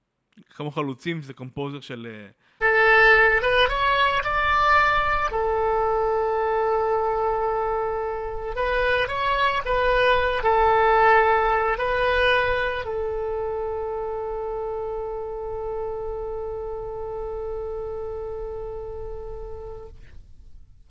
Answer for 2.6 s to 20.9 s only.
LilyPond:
\new Staff \with { instrumentName = "oboe" } { \time 4/4 \tempo 4 = 111 a'4. b'8 cis''4 d''4~ | d''4 a'2.~ | a'2. b'4 | cis''4 b'4. a'4.~ |
a'4 b'2 a'4~ | a'1~ | a'1~ | a'1 | }